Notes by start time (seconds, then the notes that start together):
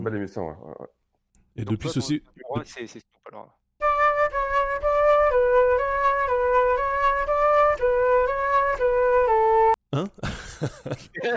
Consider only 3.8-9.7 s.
3.80 D5
4.31 C#5
4.82 D5
5.31 B4
5.78 C#5
6.27 B4
6.76 C#5
7.26 D5
7.79 B4
8.27 C#5
8.79 B4
9.27 A4